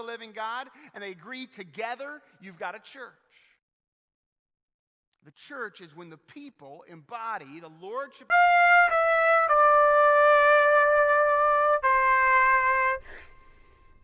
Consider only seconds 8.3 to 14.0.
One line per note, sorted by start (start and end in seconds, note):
8.30 8.89 F5
8.90 9.48 E5
9.48 11.82 D5
11.82 13.00 C5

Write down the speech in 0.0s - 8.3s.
the living God, and they agree together, you've got a church. The church is when the people embody the lordship